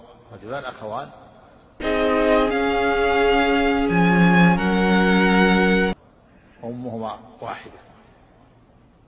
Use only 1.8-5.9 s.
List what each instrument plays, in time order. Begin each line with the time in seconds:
1.80 cello C4, viola D#4, violin G#4 D#5
2.48 viola C#4, cello C#4, violin F5
3.89 cello F3, violin G#5
4.56 cello F#3, violin A#4 F#5